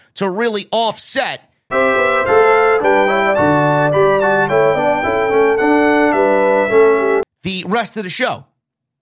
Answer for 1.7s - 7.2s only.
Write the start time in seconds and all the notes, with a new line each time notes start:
1.70 C4 G4 C5 E5
1.96 B3
2.25 A3 A4 F5
2.80 G3 D4 B4 G5
3.07 E4 C#5
3.25 D5
3.35 D3 F#4 A5
3.92 G3 G4 B5
4.20 F#4 A5
4.48 A3 E4 C#5 G5
4.74 B3 D4 D5
5.03 C#4 E4 A4
5.29 A3 C#4
5.57 D4 F#5
6.11 G3 B4 E5
6.68 A3 C#4 A4
6.98 G4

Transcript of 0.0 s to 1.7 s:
to really offset